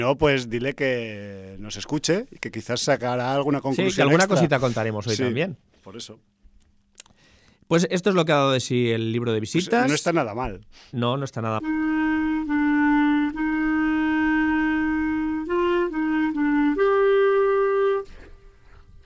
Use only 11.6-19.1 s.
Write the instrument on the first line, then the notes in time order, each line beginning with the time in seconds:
clarinet
11.60 D#4
12.45 D4
13.33 D#4
15.46 F4
15.89 D#4
16.33 D4
16.75 G4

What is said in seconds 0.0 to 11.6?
no, pues dile que nos escuche y que quizás sacará alguna conclusión. Sí, que alguna cosita contaremos hoy también. Por eso. Pues esto es lo que ha dado de sí el libro de pues visitas. no está nada mal. No, no está nada